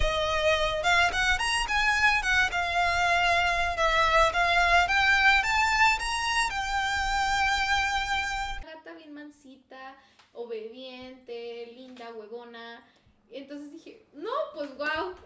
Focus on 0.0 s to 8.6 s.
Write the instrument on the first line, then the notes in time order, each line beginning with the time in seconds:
violin
0.00 D#5
0.83 F5
1.12 F#5
1.38 A#5
1.67 G#5
2.22 F#5
2.51 F5
3.76 E5
4.33 F5
4.88 G5
5.43 A5
5.98 A#5
6.49 G5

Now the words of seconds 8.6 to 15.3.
gata bien mansita, obediente, linda, huevona. Entonces dije, no, pues wow,